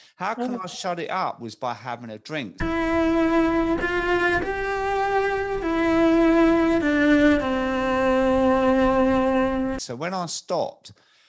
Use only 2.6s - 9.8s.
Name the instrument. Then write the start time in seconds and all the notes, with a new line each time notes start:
cello
2.60 E4
3.81 F4
4.42 G4
5.62 E4
6.81 D4
7.40 C4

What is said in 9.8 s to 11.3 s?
So when I stopped,